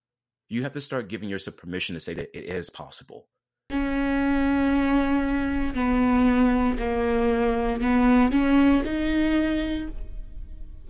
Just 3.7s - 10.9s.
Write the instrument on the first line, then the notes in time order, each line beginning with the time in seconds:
viola
3.70 C#4
5.74 B3
6.78 A#3
7.81 B3
8.31 C#4
8.84 D#4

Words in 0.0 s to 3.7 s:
You have to start giving yourself permission to say that it is possible.